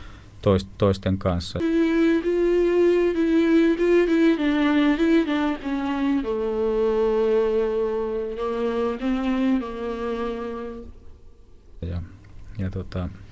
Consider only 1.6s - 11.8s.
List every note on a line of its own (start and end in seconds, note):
1.60 2.21 E4
2.23 3.14 F4
3.14 3.76 E4
3.78 4.07 F4
4.07 4.37 E4
4.37 4.97 D4
4.97 5.26 E4
5.26 5.56 D4
5.62 6.23 C#4
6.23 8.37 A3
8.37 8.98 A#3
9.00 9.60 C4
9.60 10.83 A#3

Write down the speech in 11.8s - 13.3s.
Ja, ja tota,